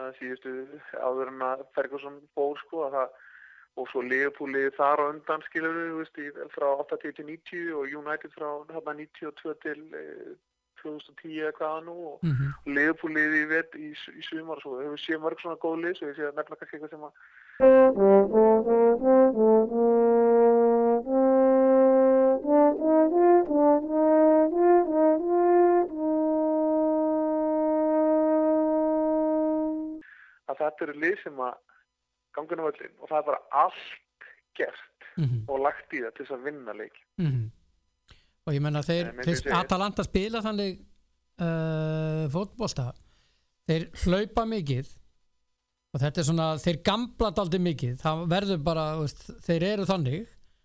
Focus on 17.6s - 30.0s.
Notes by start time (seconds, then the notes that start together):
17.60 C4
17.94 G3
18.31 A3
18.63 A#3
18.99 C4
19.33 A3
19.67 A#3
21.04 C4
22.42 D4
22.78 D#4
23.10 F4
23.48 D4
23.81 D#4
24.51 F4
24.85 D#4
25.19 F4
25.88 D#4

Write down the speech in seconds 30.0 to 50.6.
að þetta eru lið sem að á völlin og það er bara allt gert mhm, og lagt í það til þess að vinna leik mhm. Og ég menna þeir, Nei, þeir Atalanta spila þannig uh, fótbolta. Þeir hlaupa mikið og þetta er svona, þeir gamla daldi mikið, það verður bara veist, þeir eru þannig